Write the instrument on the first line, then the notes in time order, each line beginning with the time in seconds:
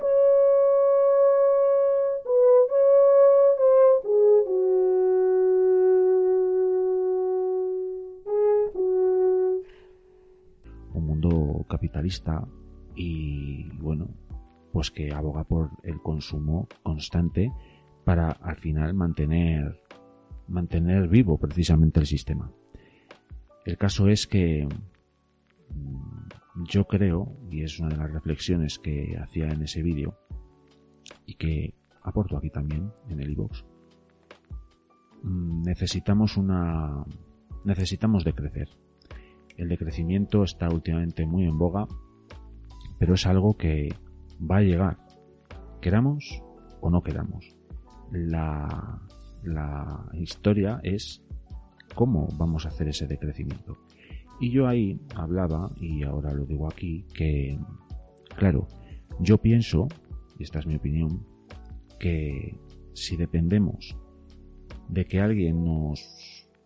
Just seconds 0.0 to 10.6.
horn
0.00 C#5
2.25 B4
2.68 C#5
3.57 C5
4.04 G#4
4.46 F#4
8.25 G#4
8.74 F#4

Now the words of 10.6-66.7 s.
Un mundo capitalista y, bueno, pues que aboga por el consumo constante para al final mantener, mantener vivo precisamente el sistema. El caso es que mm, yo creo, y es una de las reflexiones que hacía en ese vídeo, y que aporto aquí también en el iBox, mm, necesitamos una, necesitamos decrecer. El decrecimiento está últimamente muy en boga, pero es algo que va a llegar, queramos o no queramos la, la historia es cómo vamos a hacer ese decrecimiento. Y yo ahí hablaba, y ahora lo digo aquí, que, claro, yo pienso, y esta es mi opinión, que si dependemos de que alguien nos